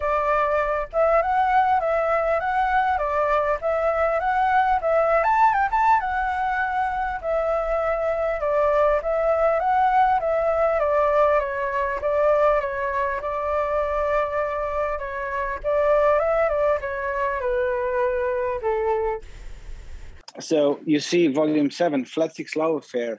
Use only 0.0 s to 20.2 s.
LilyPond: \new Staff \with { instrumentName = "flute" } { \time 4/4 \tempo 4 = 100 d''4. e''8 fis''4 e''4 | fis''4 d''4 e''4 fis''4 | e''8. a''8 g''16 a''8 fis''2 | e''2 d''4 e''4 |
fis''4 e''4 d''4 cis''4 | d''4 cis''4 d''2~ | d''4 cis''4 d''4 e''8 d''8 | cis''4 b'2 a'4 | }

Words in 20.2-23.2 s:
So you see, volume seven, flat six love affair.